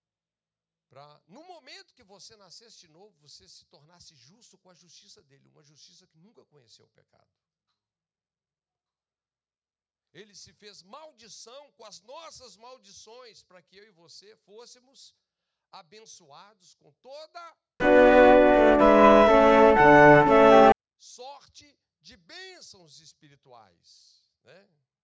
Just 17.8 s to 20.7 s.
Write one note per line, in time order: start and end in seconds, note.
17.80 18.53 B3
17.80 19.27 D4
17.80 18.78 F#4
17.80 18.77 B4
18.55 18.79 A3
18.78 19.27 G#3
18.78 19.27 B4
18.78 19.74 E5
19.27 19.76 A3
19.27 19.76 C#4
19.27 20.50 A4
19.74 20.26 D3
19.74 20.23 D4
19.74 20.24 F#5
20.23 20.72 A3
20.23 20.72 C#4
20.23 20.72 E5
20.50 20.72 G4